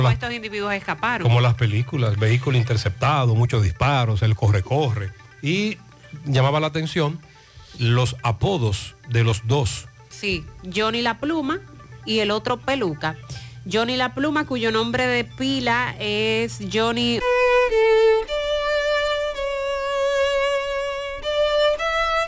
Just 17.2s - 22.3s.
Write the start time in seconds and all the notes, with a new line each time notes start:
17.20 B4
17.69 A4
18.28 D5
19.34 C#5
21.22 D5
21.79 E5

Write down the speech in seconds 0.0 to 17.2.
la- estos individuos escaparon. Como las películas, vehículo interceptado, muchos disparos, el corre-corre. Y llamaba la atención los apodos de los dos. Sí, Johnny La Pluma y el otro Peluca. Johnny La Pluma, cuyo nombre de pila es Johnny